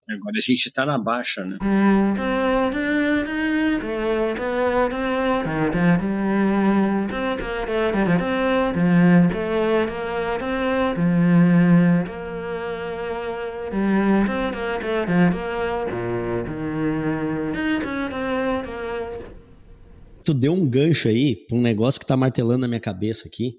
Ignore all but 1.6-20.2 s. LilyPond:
\new Staff \with { instrumentName = "cello" } { \time 4/4 \tempo 4 = 109 g4 c'4 d'4 dis'4 | a4 b4 c'4 dis8 f8 | g2 c'8 ais8 a8 g16 f16 | c'4 f4 a4 ais4 |
c'4 f2 ais4~ | ais2 g4 c'8 ais8 | a8 f8 ais4 ais,4 dis4~ | dis4 dis'8 cis'8 c'4 ais4 | }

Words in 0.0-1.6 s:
Agora a gente tá na baixa, né?